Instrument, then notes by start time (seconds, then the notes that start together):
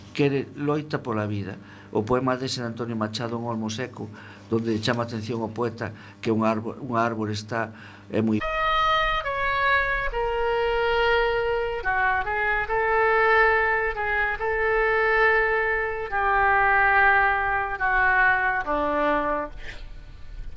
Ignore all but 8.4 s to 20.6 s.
oboe
8.40 D#5
9.23 C#5
10.12 A#4
11.83 F#4
12.24 G#4
12.68 A4
13.94 G#4
14.39 A4
16.10 G4
17.78 F#4
18.64 D4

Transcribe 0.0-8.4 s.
quere loita pola vida. O poema de San Antonio Machado un Olmo Seco donde chama atención o poeta que un árbol, un árbol está é moi